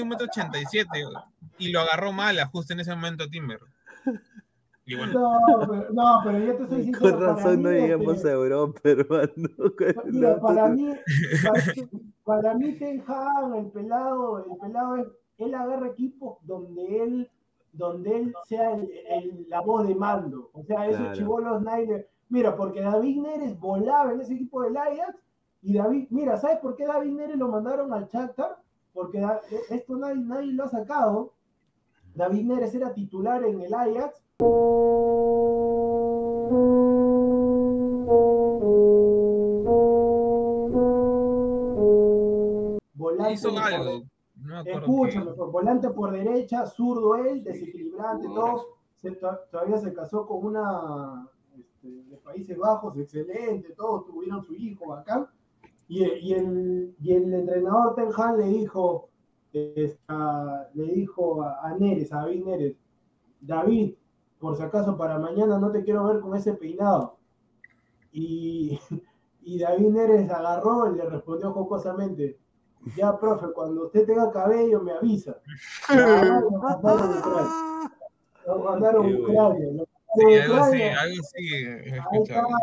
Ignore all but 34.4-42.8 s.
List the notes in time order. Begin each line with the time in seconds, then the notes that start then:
34.40 A#3
36.49 B3
38.07 A#3
38.59 G#3
39.65 A#3
40.73 B3
41.75 G#3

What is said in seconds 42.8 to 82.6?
volante. Por, volante por derecha, zurdo él, desequilibrante, todo. todavía se casó con una este, de Países Bajos, excelente, todos tuvieron su hijo acá. Y, y, el, y el entrenador Ten Hag le dijo, le dijo a, a, Neres, a David Neres, David, por si acaso para mañana no te quiero ver con ese peinado. Y, y David Neres agarró y le respondió jocosamente, ya, profe, cuando usted tenga cabello me avisa. Lo mandaron a Ucrania. Sí, algo así, algo así.